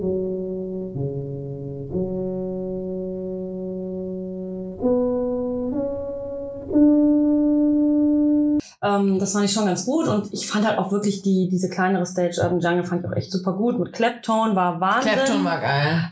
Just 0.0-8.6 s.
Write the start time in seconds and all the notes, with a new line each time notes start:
0.00 F#3
0.95 C#3
1.93 F#3
4.81 B3
5.71 C#4
6.71 D4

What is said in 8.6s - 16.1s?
Ähm, das fand ich schon ganz gut. Und ich fand halt auch wirklich die, diese kleinere Stage Urban Jungle fand ich auch echt super gut. Mit Claptone war Wahnsinn. Clapton war geil.